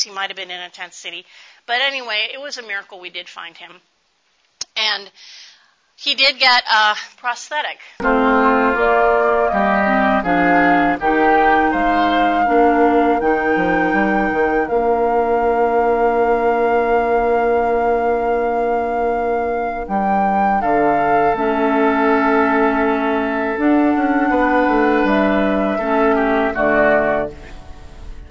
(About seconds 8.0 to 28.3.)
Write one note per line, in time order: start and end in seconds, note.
8.00 8.75 A3
8.00 8.73 C4
8.00 9.50 F4
8.00 8.76 C5
8.73 9.84 A#3
8.73 9.49 A#3
8.73 9.48 D5
9.48 10.23 G3
9.48 10.23 G4
9.48 10.22 D#5
9.86 10.23 C4
10.23 10.97 F3
10.23 10.98 D4
10.23 10.97 G#4
10.23 10.97 F5
11.00 11.73 D#3
11.00 12.45 D#4
11.00 11.71 G4
11.00 11.72 G5
11.71 12.47 G#3
11.71 12.44 C5
11.71 13.20 F5
12.44 13.20 A#3
12.44 13.19 D4
12.44 20.59 A#4
13.20 13.56 D#3
13.20 14.66 D#4
13.20 14.68 G5
13.56 13.93 F3
13.93 14.30 G3
14.32 14.69 D#3
14.66 19.87 A#3
14.66 21.32 D4
14.66 19.86 F5
19.87 20.62 G3
19.87 20.61 G5
20.61 21.34 D3
20.61 24.30 A4
20.61 21.35 F5
21.34 23.56 A3
21.34 23.57 C#4
21.34 23.59 E5
23.57 25.79 D4
23.57 23.95 D4
23.57 25.07 F#5
23.95 24.30 C#4
24.30 24.67 B3
24.30 25.78 B4
24.67 25.03 A3
25.03 25.77 G3
25.03 26.55 E5
25.78 26.52 A3
25.78 26.53 C#4
25.78 26.15 A4
26.15 26.52 G4
26.53 27.30 D3
26.53 27.27 A3
26.53 27.28 F#4
26.53 27.30 D5